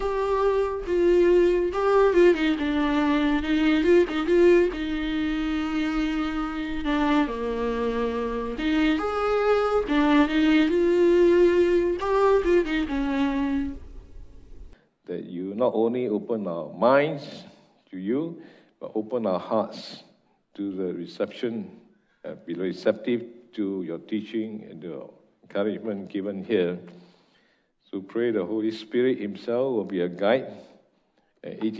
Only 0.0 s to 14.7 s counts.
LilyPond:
\new Staff \with { instrumentName = "viola" } { \time 4/4 \tempo 4 = 140 g'2 f'2 | g'4 f'8 dis'8 d'2 | dis'4 f'8 dis'8 f'4 dis'4~ | dis'1 |
d'4 ais2. | dis'4 gis'2 d'4 | dis'4 f'2. | g'4 f'8 dis'8 cis'2 | }